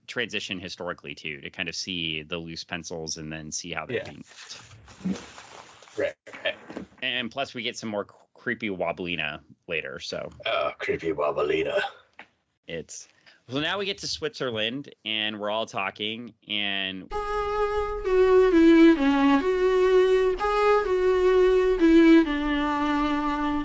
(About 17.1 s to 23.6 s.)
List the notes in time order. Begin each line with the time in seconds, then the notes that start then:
17.11 G#4
18.05 F#4
18.51 E4
18.96 C#4
19.40 F#4
20.39 G#4
20.84 F#4
21.79 E4
22.25 D4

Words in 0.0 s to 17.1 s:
transition historically too, to kind of see the loose pencils and then see how they're Yeah. being. Right. right. And plus, we get some more creepy Wobblina later, so Oh, creepy Wobblina. it's. So now we get to Switzerland, and we're all talking, and